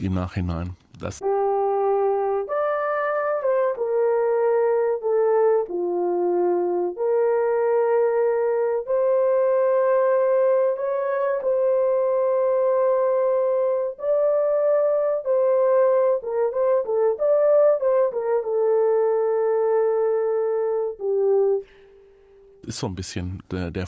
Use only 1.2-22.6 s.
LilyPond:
\new Staff \with { instrumentName = "horn" } { \time 4/4 \tempo 4 = 94 g'2 d''4. c''8 | ais'2 a'4 f'4~ | f'4 ais'2. | c''2. cis''4 |
c''1 | d''2 c''4. ais'8 | c''8 a'8 d''4 c''8 ais'8 a'4~ | a'2. g'4 | }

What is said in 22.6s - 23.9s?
ist so ein bisschen der, der